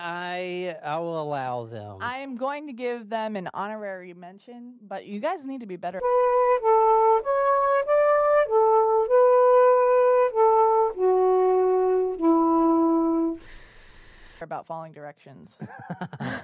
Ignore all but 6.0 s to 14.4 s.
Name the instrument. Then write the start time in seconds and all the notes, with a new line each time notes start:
saxophone
6.00 B4
6.59 A4
7.22 C#5
7.85 D5
8.46 A4
9.07 B4
10.30 A4
10.93 F#4
12.16 E4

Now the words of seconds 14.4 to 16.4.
about following directions.